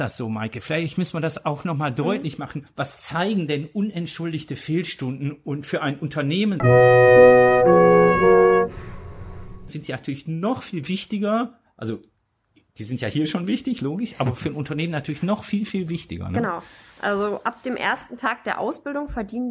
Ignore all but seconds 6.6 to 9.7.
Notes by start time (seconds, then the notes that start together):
6.60 B2 B3 F#4 D#5
7.15 B3
7.63 F3 G#4 C#5
8.14 F#3 A#3 F#4